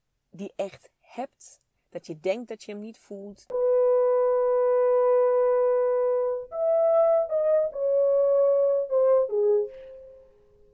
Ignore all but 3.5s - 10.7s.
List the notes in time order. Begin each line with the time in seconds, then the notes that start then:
3.50 B4
6.51 E5
7.29 D#5
7.72 C#5
8.89 C5
9.29 G#4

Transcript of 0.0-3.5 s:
die echt hebt dat je denkt dat je hem niet voelt.